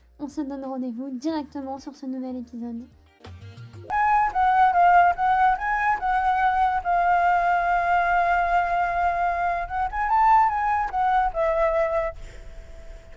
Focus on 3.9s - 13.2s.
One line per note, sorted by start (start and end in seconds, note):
3.90 4.31 G#5
4.32 4.73 F#5
4.73 5.14 F5
5.15 5.56 F#5
5.57 5.98 G#5
5.99 6.81 F#5
6.83 9.67 F5
9.67 9.88 F#5
9.91 10.09 G#5
10.09 10.48 A5
10.48 10.90 G#5
10.90 11.31 F#5
11.33 12.15 E5